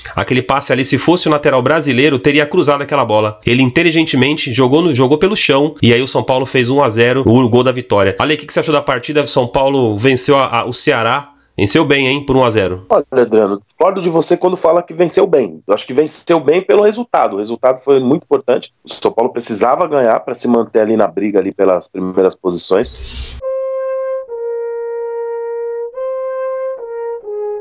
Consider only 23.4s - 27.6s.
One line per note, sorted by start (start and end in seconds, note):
23.40 24.25 C5
24.28 25.93 A#4
25.93 26.77 C5
26.78 27.20 A#4
27.23 27.61 G#4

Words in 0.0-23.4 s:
aquele passe ali, se fosse o lateral brasileiro, teria cruzado aquela bola. Ele inteligentemente jogou, no, jogou pelo chão e aí o São Paulo fez 1 a 0 o gol da vitória. Ale, o que, que você achou da partida? São Paulo venceu a, a, o Ceará Venceu bem, hein, por 1x0. Olha, Adriano, discordo de você quando fala que venceu bem. Eu acho que venceu bem pelo resultado. O resultado foi muito importante. O São Paulo precisava ganhar para se manter ali na briga ali pelas primeiras posições.